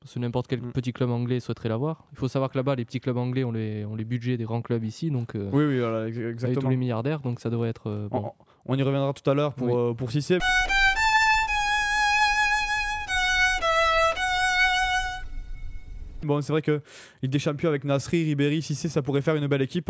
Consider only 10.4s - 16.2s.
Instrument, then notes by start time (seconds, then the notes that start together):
violin
10.40 F#5
10.68 G5
10.95 A5
11.47 G#5
13.07 F#5
13.61 E5
14.15 F#5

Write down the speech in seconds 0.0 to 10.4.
Parce que n'importe quel Mm. petit club anglais souhaiterait l'avoir. Il faut savoir que là-bas, les petits clubs anglais ont les, ont les budgets des grands clubs ici, donc euh, Oui, oui, voilà, ex- avec tous exactement. les milliardaires, donc ça devrait être euh, bon. On, on y reviendra tout à l'heure pour, Oui. euh, pour Cissé.